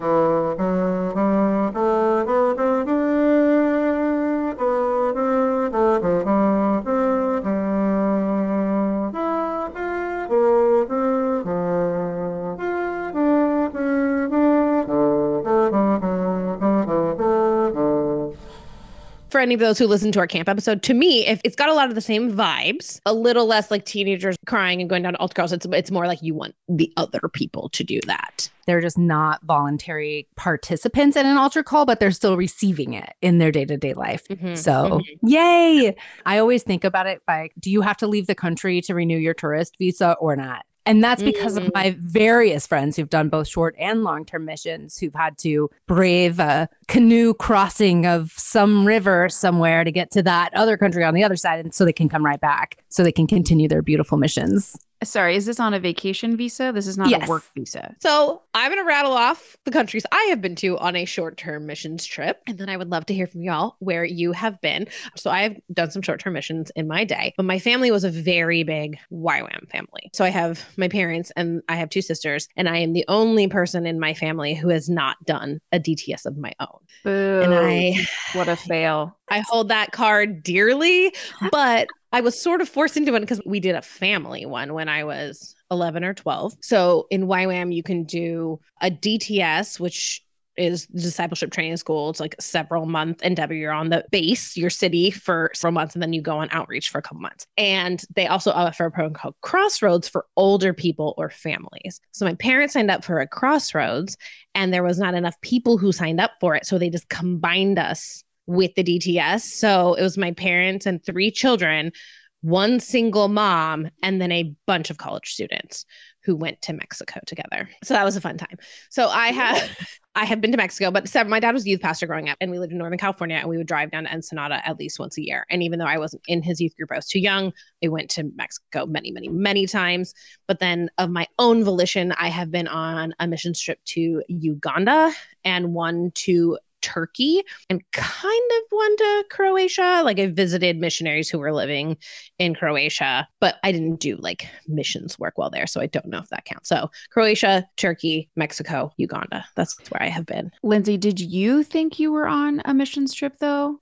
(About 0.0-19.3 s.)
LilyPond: \new Staff \with { instrumentName = "bassoon" } { \time 4/4 \tempo 4 = 105 e4 fis4 g4 a4 | b8 c'8 d'2. | b4 c'4 a8 f8 g4 | c'4 g2. |
e'4 f'4 ais4 c'4 | f2 f'4 d'4 | cis'4 d'4 d4 a8 g8 | fis4 g8 e8 a4 d4 | }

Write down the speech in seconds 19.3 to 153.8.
for any of those who listen to our camp episode, to me, if it's got a lot of the same vibes, a little less like teenagers crying and going down to altar calls, it's it's more like you want the other people to do that. They're just not voluntary participants in an altar call, but they're still receiving it in their day to day life. Mhm. So, yay. I always think about it by do you have to leave the country to renew your tourist visa or not? And that's because Mm. of my various friends who've done both short and long term missions who've had to brave a canoe crossing of some river somewhere to get to that other country on the other side. And so they can come right back so they can continue their beautiful missions. Sorry, is this on a vacation visa? This is not Yes. a work visa. So I'm going to rattle off the countries I have been to on a short term missions trip. And then I would love to hear from y'all where you have been. So I have done some short term missions in my day, but my family was a very big YWAM family. So I have my parents and I have two sisters, and I am the only person in my family who has not done a DTS of my own. Boo. And I what a fail. I hold that card dearly, but I was sort of forced into it because we did a family one when I was 11 or 12. So in YWAM, you can do a DTS, which is discipleship training school. It's like several month endeavor. You're on the base, your city for several months, and then you go on outreach for a couple months. And they also offer a program called Crossroads for older people or families. So my parents signed up for a Crossroads, and there was not enough people who signed up for it. So they just combined us with the DTS. So it was my parents and three children, one single mom, and then a bunch of college students who went to Mexico together. So that was a fun time. So I have I have been to Mexico, but seven, my dad was a youth pastor growing up and we lived in Northern California and we would drive down to Ensenada at least once a year. And even though I wasn't in his youth group, I was too young. I went to Mexico many, many, many times. But then of my own volition, I have been on a mission trip to Uganda and one to Turkey and kind of one to Croatia. Like I visited missionaries who were living in Croatia, but I didn't do like missions work while there. So I don't know if that counts. So Croatia, Turkey, Mexico, Uganda. That's where I have been. Lindsay, did you think you were on a missions trip though?